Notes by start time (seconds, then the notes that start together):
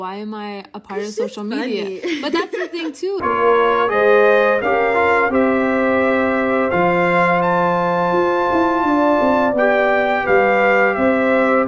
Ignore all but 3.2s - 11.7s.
3.20 A#3 F4 A#4 C#5
3.87 G#3 G#4 C5 D#5
4.61 C#4 G4 A#4 F5
4.94 F4
5.29 C4 G4 C5 E5
6.70 F3 F4 F5
7.42 A5
8.12 F4
8.51 E4
8.83 D4 D5
9.20 C4
9.52 B3 G4 G5
10.24 G3 B4 F5
10.94 C4 C5 E5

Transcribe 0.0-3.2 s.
Why am I a part of social media? but that's the thing too.